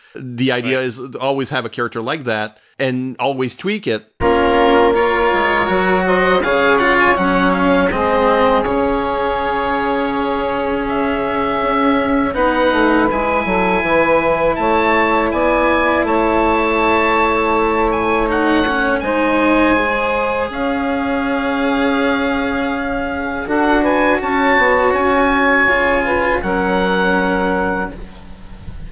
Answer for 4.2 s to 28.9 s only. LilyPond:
<<
  \new Staff \with { instrumentName = "oboe" } { \time 4/4 \tempo 4 = 81 ais'4 cis''4. dis''8 f''8 fis''16 gis''16 | fis''8 f''8 dis''4 cis''2~ | cis''4 e''2 fis''4 | gis''2 a''4 gis''4 |
a''2~ a''8 gis''8 fis''4 | gis''2 f''2~ | f''2 fis''8 gis''8 a''4 | gis''2 fis''2 | }
  \new Staff \with { instrumentName = "saxophone" } { \time 4/4 f'4 ais'4. c''8 cis''4~ | cis''4 gis'2.~ | gis'2. b'4~ | b'8 a'8 b'4 cis''4 d''4 |
cis''1 | c''2 cis''2~ | cis''2 a'8 b'8 cis''4~ | cis''4. b'8 ais'2 | }
  \new Staff \with { instrumentName = "cello" } { \time 4/4 cis'4 f'4 fis'4 gis'8 f'8 | cis'4 c'4 cis'2~ | cis'2. dis'4 | e'1~ |
e'2. dis'8 cis'8 | dis'4 gis'2.~ | gis'2 fis'2~ | fis'4 f'4 cis'2 | }
  \new Staff \with { instrumentName = "bassoon" } { \time 4/4 ais4. gis8 fis4 cis4 | fis4 gis4 cis2~ | cis2 cis'4 b8 a8 | gis8 fis8 e4 a4 b4 |
a1 | gis2 cis'2~ | cis'2 d'4 cis'8 b8 | cis'4 cis4 fis2 | }
>>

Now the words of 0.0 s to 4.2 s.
The idea Right. is always have a character like that and always tweak it.